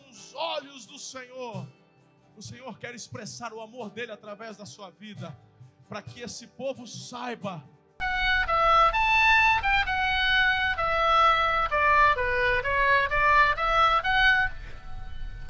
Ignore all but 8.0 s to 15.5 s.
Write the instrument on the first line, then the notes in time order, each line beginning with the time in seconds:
oboe
8.00 F#5
8.47 E5
8.92 A5
9.62 G5
9.85 F#5
10.77 E5
11.70 D5
12.16 B4
12.63 C#5
13.09 D5
13.56 E5
14.03 F#5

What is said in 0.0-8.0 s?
os olhos do Senhor. O Senhor quer expressar o amor dele através da sua vida, para que esse povo saiba